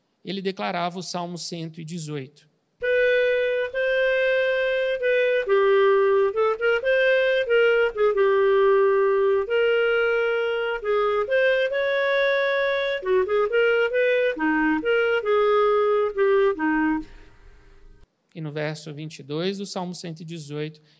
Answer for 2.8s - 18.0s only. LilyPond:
\new Staff \with { instrumentName = "clarinet" } { \time 4/4 \tempo 4 = 135 b'2 c''2~ | c''4 b'4 g'2 | a'8 ais'8 c''4. ais'4 gis'8 | g'2. ais'4~ |
ais'2 gis'4 c''4 | cis''2. fis'8 gis'8 | ais'4 b'4 dis'4 ais'4 | gis'2 g'4 dis'4 | }